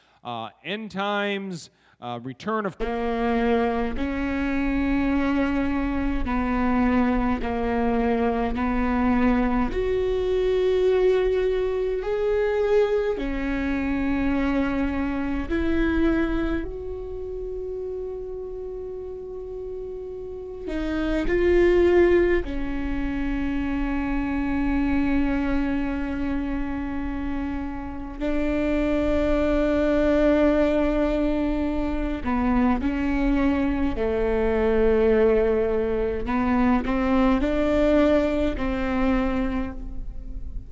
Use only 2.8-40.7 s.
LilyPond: \new Staff \with { instrumentName = "viola" } { \time 4/4 \tempo 4 = 52 ais4 cis'2 b4 | ais4 b4 fis'2 | gis'4 cis'2 e'4 | fis'2.~ fis'8 dis'8 |
f'4 cis'2.~ | cis'2 d'2~ | d'4. b8 cis'4 a4~ | a4 b8 c'8 d'4 c'4 | }